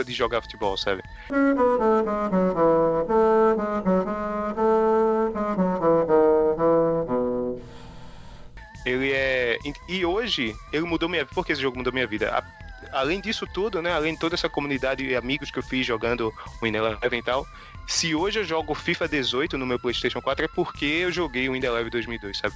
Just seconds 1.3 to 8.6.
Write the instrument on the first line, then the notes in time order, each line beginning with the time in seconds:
bassoon
1.30 C#4
1.55 B3
1.78 A3
2.05 G#3
2.30 F#3
2.54 E3
3.07 A3
3.56 G#3
3.84 F#3
4.04 G#3
4.55 A3
5.34 G#3
5.56 F#3
5.79 E3
6.07 D#3
6.56 E3
7.05 B2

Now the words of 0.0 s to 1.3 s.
de jogar futebol, sabe?